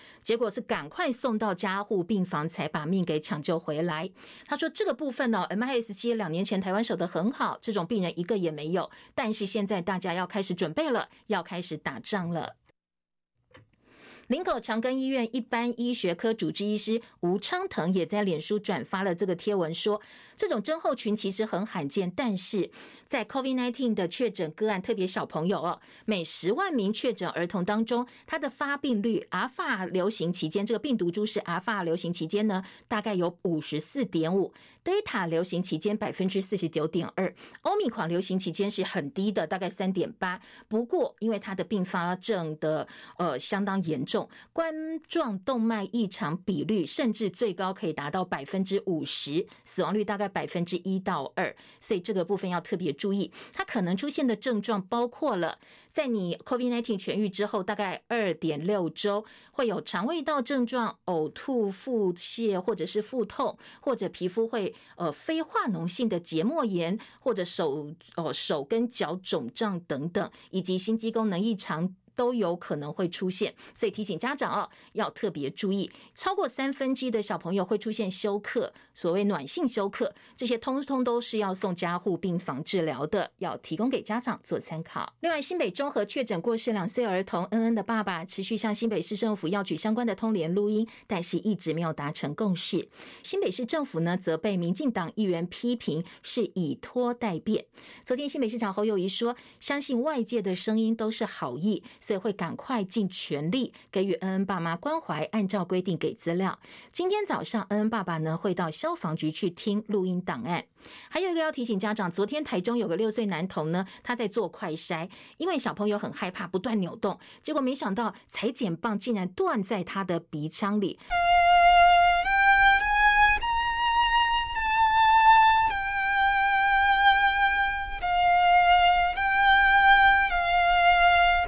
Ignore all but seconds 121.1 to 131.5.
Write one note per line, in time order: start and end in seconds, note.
121.10 122.24 F5
122.24 122.80 G5
122.80 123.38 G#5
123.40 124.55 A#5
124.55 125.70 A5
125.70 128.01 G5
128.01 129.16 F5
129.16 130.30 G5
130.30 131.45 F5